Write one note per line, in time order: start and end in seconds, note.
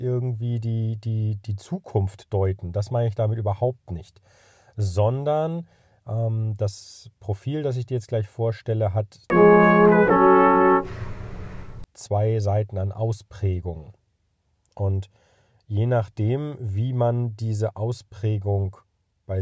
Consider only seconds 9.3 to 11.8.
9.30 10.05 F3
9.30 10.07 G#3
9.30 10.07 G#4
9.30 9.86 C#5
9.90 10.09 B4
10.06 10.81 F#3
10.06 10.84 C#4
10.06 10.83 F#4
10.06 10.84 A4